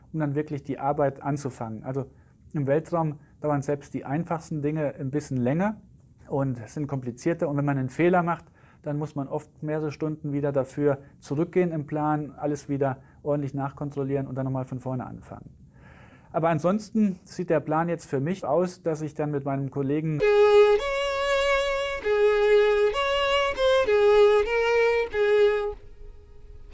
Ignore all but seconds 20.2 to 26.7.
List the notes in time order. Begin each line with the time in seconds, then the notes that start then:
20.20 G#4
20.78 C#5
22.03 G#4
22.92 C#5
23.56 C5
23.86 G#4
24.45 A#4
25.12 G#4